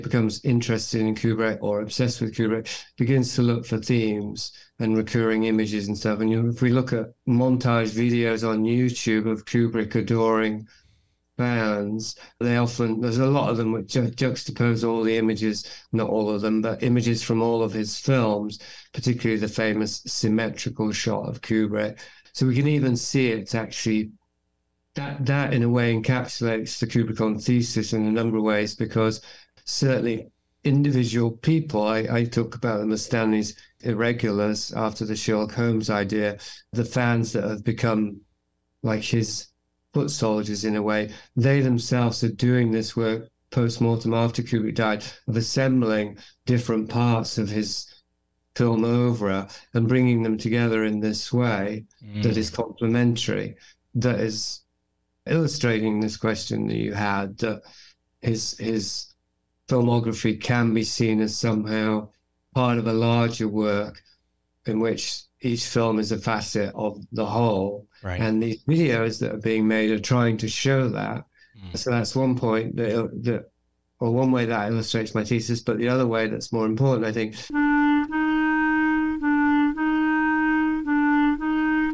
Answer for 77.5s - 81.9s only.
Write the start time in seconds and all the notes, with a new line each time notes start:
77.50 D4
78.08 D#4
79.18 D4
79.73 D#4
80.83 D4
81.37 D#4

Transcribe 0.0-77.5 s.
becomes interested in Kubrick or obsessed with Kubrick, begins to look for themes and recurring images and stuff. And you, if we look at montage videos on YouTube of Kubrick adoring bands, they often, there's a lot of them which ju- juxtapose all the images, not all of them, but images from all of his films, particularly the famous symmetrical shot of Kubrick. So we can even see it's actually that that in a way encapsulates the Kubrickon thesis in a number of ways because certainly individual people, I, I talk about them as Stanley's irregulars after the Sherlock Holmes idea, the fans that have become like his foot soldiers in a way, they themselves are doing this work post mortem after Kubrick died of assembling different parts of his film oeuvre and bringing them together in this way that mm. is complementary, that is illustrating this question that you had that his his filmography can be seen as somehow part of a larger work in which each film is a facet of the whole. Right. and these videos that are being made are trying to show that. Mm. so that's one point that, that or one way that illustrates my thesis but the other way that's more important i think